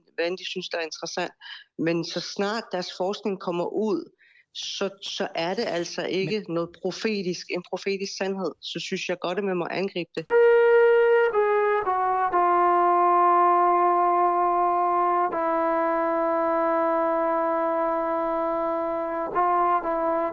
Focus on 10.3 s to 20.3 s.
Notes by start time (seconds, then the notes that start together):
10.30 A#4
11.32 G#4
11.85 F#4
12.31 F4
15.31 E4
19.34 F4
19.82 E4